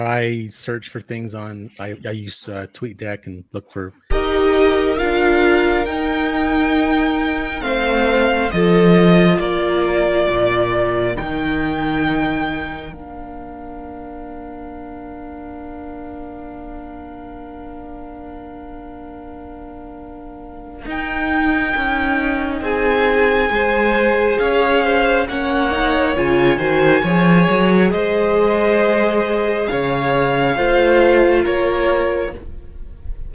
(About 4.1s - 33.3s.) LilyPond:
<<
  \new Staff \with { instrumentName = "violin" } { \time 4/4 \tempo 4 = 68 dis''4 f''4 g''2 | f''4 dis''4 d''2 | g''2 f''2~ | f''1~ |
f''2. g''4~ | g''4 gis''2 f''4 | fis''4 gis''2 dis''4~ | dis''4 f''2 cis''4 | }
  \new Staff \with { instrumentName = "violin" } { \time 4/4 ais'1 | c''4 a'4 ais'2~ | ais'1~ | ais'1~ |
ais'1~ | ais'4 gis'4 c''4 cis''8 c''8 | cis''4. c''8 cis''4 c''4~ | c''4 cis''4 c''4 ais'4 | }
  \new Staff \with { instrumentName = "viola" } { \time 4/4 g'4 f'4 dis'2 | c'4 f'2. | dis'2 d'2~ | d'1~ |
d'2. dis'4~ | dis'2 gis'2 | cis'8 dis'8 f'8 fis'8 gis'2~ | gis'2 f'2 | }
  \new Staff \with { instrumentName = "cello" } { \time 4/4 dis'4 d'4 dis'2 | a4 f4 ais4 ais,4 | dis2 ais2~ | ais1~ |
ais2. dis'4 | cis'4 c'4 gis4 cis'4 | ais4 cis8 dis8 f8 fis8 gis4~ | gis4 cis4 a4 ais4 | }
>>